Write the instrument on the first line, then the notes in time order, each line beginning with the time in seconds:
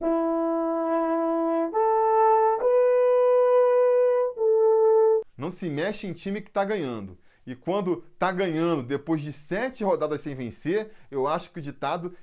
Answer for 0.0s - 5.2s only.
horn
0.01 E4
1.72 A4
2.60 B4
4.36 A4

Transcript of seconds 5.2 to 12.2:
Não se mexe em time que está ganhando. E quando está ganhando depois de sete rodadas sem vencer, eu acho que o ditado